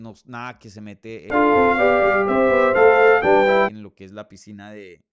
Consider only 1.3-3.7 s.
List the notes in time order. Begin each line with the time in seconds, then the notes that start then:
1.30 D4 F4 A4 F5
1.55 C4
1.77 B3 G4 D5
2.01 G3
2.25 C4 C5 E5
2.49 B3
2.74 A3 A4 F5
3.22 G3 D4 B4 G5
3.47 E4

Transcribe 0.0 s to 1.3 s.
no, nada que se mete